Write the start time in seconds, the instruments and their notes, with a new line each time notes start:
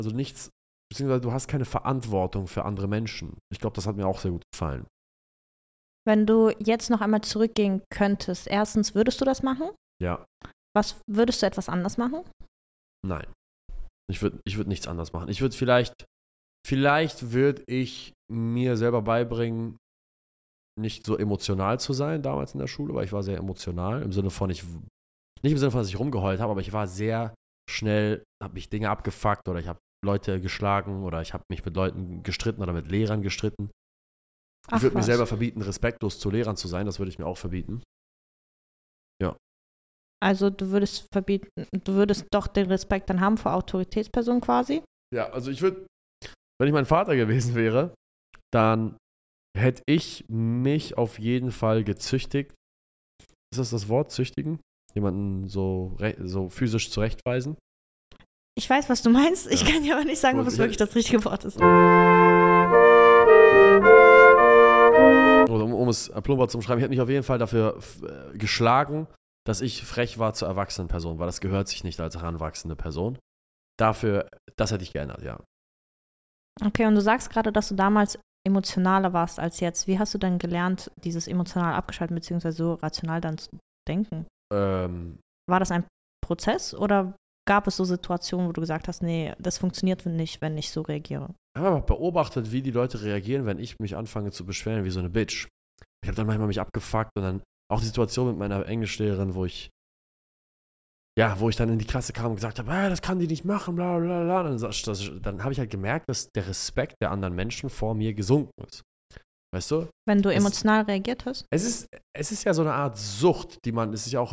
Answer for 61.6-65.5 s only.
61.60 tuba F3, trombone F4, horn A4, trumpet C5
62.70 tuba A#3, horn A#4, trumpet D5
63.24 tuba A3, trombone G4, trumpet D#5
63.53 tuba G3
63.81 tuba A3, trombone F4, horn C5, trumpet F5
64.36 tuba A#3, horn A#4, trumpet D5
64.92 tuba C4, trombone D#4, trumpet D#5
65.22 horn A4